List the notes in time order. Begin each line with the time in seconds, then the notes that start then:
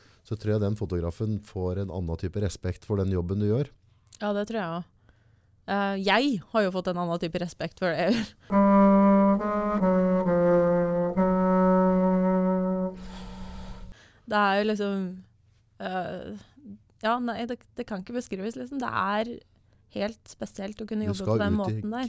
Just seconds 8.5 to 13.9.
8.50 G3
9.38 G#3
9.80 F#3
10.24 F3
11.16 F#3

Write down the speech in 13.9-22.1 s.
Det er jo liksom uh, Ja, nei, det, det kan ikke beskrives, liksom. Det er helt spesielt å kunne jobbe på den måten der.